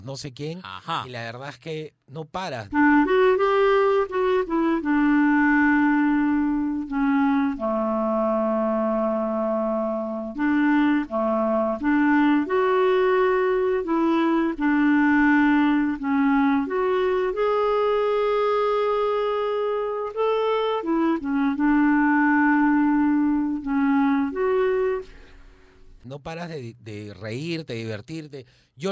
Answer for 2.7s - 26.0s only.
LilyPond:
\new Staff \with { instrumentName = "clarinet" } { \time 4/4 \tempo 4 = 86 d'8 fis'8 g'4 fis'8 e'8 d'4~ | d'2 cis'4 a4~ | a2. d'4 | a4 d'4 fis'2 |
e'4 d'2 cis'4 | fis'4 gis'2.~ | gis'4 a'4 e'8 cis'8 d'4~ | d'2 cis'4 fis'4 | }